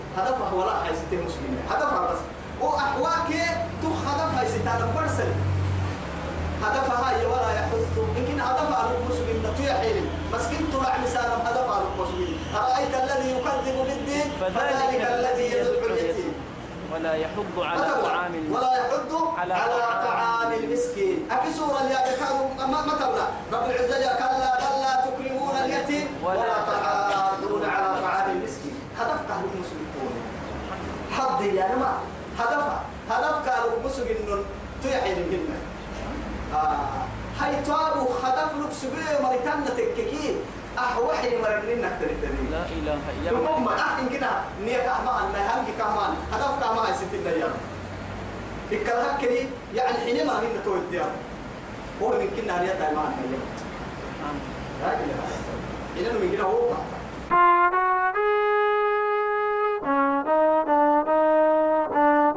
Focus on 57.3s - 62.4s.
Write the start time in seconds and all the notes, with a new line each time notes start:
57.30 F4
57.72 F#4
58.14 G#4
59.84 C#4
60.25 D#4
60.66 D4
61.06 D#4
61.93 D4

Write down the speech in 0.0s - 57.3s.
هدفها ولا حيستي مسلم هدفها بس. وأحواك تخدفها يستانا برسل هدفها هي ولا يحث. يمكن هدفها المسلم تيحيل مسكين طلع مثالا هدفها المسلم أرأيت الذي يكذب بالدين؟ فذلك الذي يدعو اليتيم. ولا يحض على طعام ولا يحض على على, طعام المسكين. أكي سورة اللي كانوا ما تبلا رب العزة يا كلا بل لا تكرمون اليتيم ولا تحاضون على طعام المسكين. هدف كان المسلمين حظي يا نما هدفها هدف كان المسلمين إنه تيحي الجنة آه. هاي توابو هدف لك سبيه مريتان تككين أحوحي مرنين نكتر الدليل لا إله إلا الله. ما أحكي كده نية كهمان ما هم كهمان هدف كهمان ستين ديار. الكلام كده يعني حينما هن تو الديار هو من كنا نية دائما هي لا إله إلا الله. من كده هو